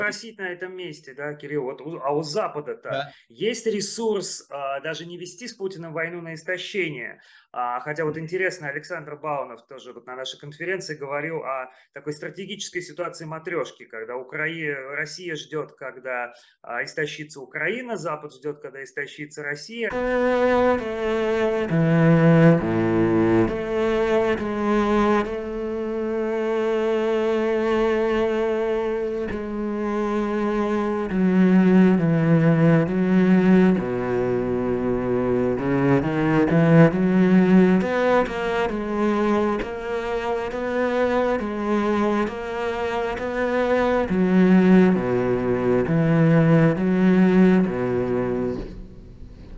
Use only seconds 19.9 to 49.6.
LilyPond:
\new Staff \with { instrumentName = "cello" } { \time 4/4 \tempo 4 = 67 b4 a4 e4 a,4 | a4 gis4 a2~ | a2~ a8 gis4.~ | gis8 fis4 e4 fis4 b,8~ |
b,4. cis8 dis8 e8 fis4 | b8 ais8 gis4 ais4 b4 | gis4 ais4 b4 fis4 | b,4 e4 fis4 b,4 | }